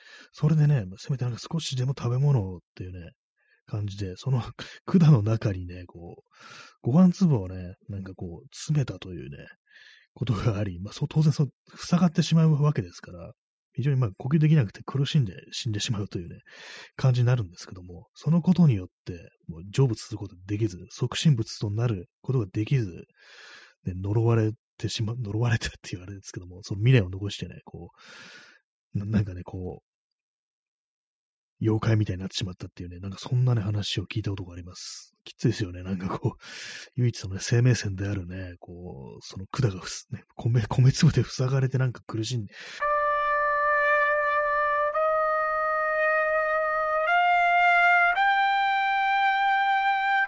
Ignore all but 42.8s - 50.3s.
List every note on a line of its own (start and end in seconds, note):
42.80 44.93 D5
44.93 47.07 D#5
47.07 48.14 F5
48.15 50.28 G5